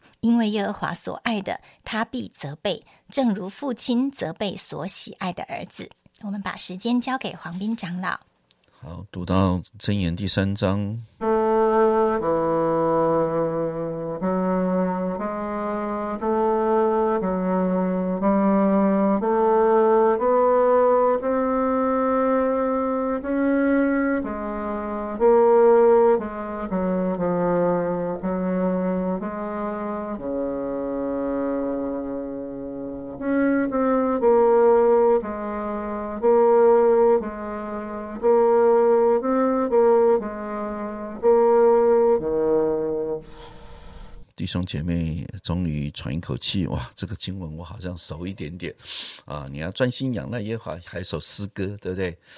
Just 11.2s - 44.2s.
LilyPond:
\new Staff \with { instrumentName = "bassoon" } { \time 4/4 \tempo 4 = 60 a4 e2 fis4 | gis4 a4 fis4 g4 | a4 b4 c'2 | cis'4 gis4 ais4 gis8 fis8 |
f4 fis4 gis4 cis4~ | cis2 cis'8 c'8 ais4 | gis4 ais4 gis4 ais4 | c'8 ais8 gis4 ais4 dis4 | }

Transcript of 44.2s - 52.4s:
弟兄姐妹终于喘一口气，哇！这个经文我好像熟一点点啊！你要专心仰赖耶和华，还有首诗歌，对不对？